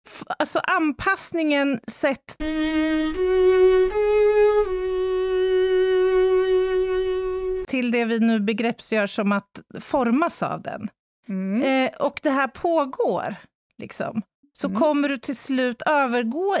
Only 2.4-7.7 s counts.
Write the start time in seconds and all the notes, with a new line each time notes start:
2.40 D#4
3.14 F#4
3.90 G#4
4.65 F#4